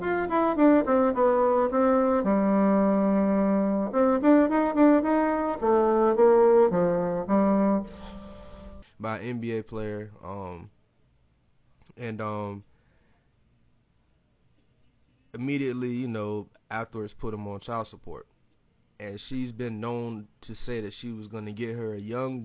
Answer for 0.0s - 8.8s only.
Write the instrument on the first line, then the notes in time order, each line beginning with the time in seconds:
bassoon
0.00 F4
0.29 E4
0.56 D4
0.86 C4
1.14 B3
1.71 C4
2.23 G3
3.91 C4
4.21 D4
4.49 D#4
4.74 D4
5.02 D#4
5.60 A3
6.15 A#3
6.70 F3
7.27 G3